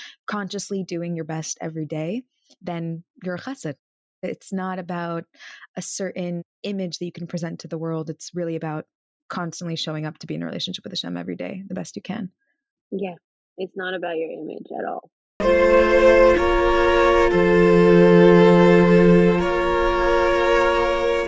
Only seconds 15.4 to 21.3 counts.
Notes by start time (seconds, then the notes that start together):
15.40 A3 F4 C5
16.36 A#3 A#4 C#5
17.29 F3 A4 C5
19.38 A#3 A#4 C#5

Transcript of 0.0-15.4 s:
consciously doing your best every day, then you're a chassid. It's not about a certain image that you can present to the world. It's really about constantly showing up to be in a relationship with Hashem every day, the best you can. Yeah. It's not about your image at all.